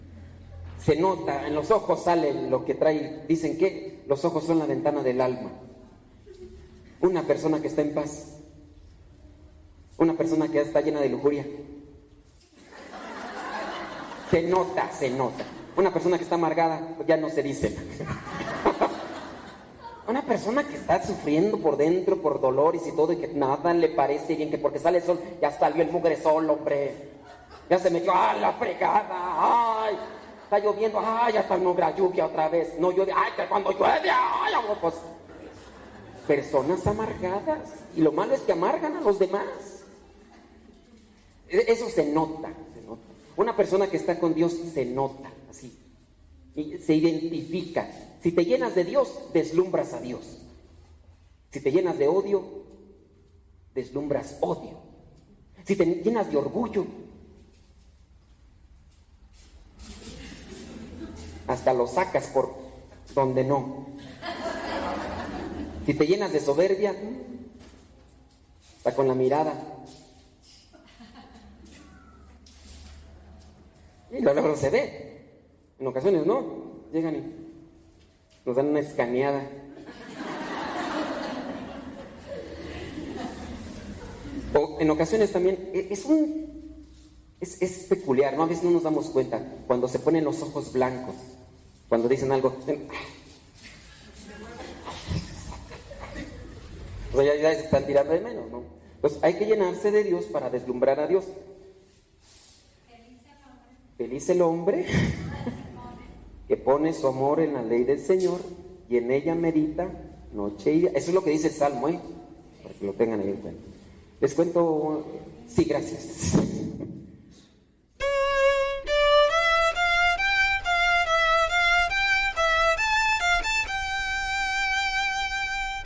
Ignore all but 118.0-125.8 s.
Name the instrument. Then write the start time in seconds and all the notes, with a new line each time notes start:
violin
118.00 C#5
118.87 D5
119.30 E5
119.75 F5
120.17 G5
120.64 F5
121.06 E5
121.49 F5
121.89 G5
122.36 E5
122.77 A5
123.20 F5
123.43 A5
123.67 G5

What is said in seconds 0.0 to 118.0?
Se nota, en los ojos sale lo que trae. Dicen que los ojos son la ventana del alma. Una persona que está en paz. Una persona que está llena de lujuria. Se nota, se nota. Una persona que está amargada, ya no se dice. Una persona que está sufriendo por dentro, por dolores y todo, y que nada le parece bien, que porque sale el sol, ya salió el mugre sol, hombre. Ya se metió, ¡ah, la fregada! ¡Ay! Está lloviendo, ¡ay, ya está nublada lluvia otra vez! No llueve, ¡ay, que cuando llueve! ¡ay! Pues, personas amargadas. Y lo malo es que amargan a los demás. E- Eso se nota, se nota. Una persona que está con Dios se nota, así. Y se identifica. Si te llenas de Dios, deslumbras a Dios. Si te llenas de odio, deslumbras odio. Si te llenas de orgullo, hasta lo sacas por donde no. Si te llenas de soberbia, está con la mirada. Y luego se ve. En ocasiones no. Llegan y nos dan una escaneada. O en ocasiones también e- es un es, es peculiar, ¿no? A veces no nos damos cuenta cuando se ponen los ojos blancos, cuando dicen algo. O sea, ya, ya se están tirando de menos, ¿no? Entonces hay que llenarse de Dios para deslumbrar a Dios. Feliz el hombre que pone su amor en la ley del Señor y en ella medita noche y día. Eso es lo que dice el Salmo, ¿eh? Para que lo tengan ahí en cuenta. Les cuento, sí, gracias.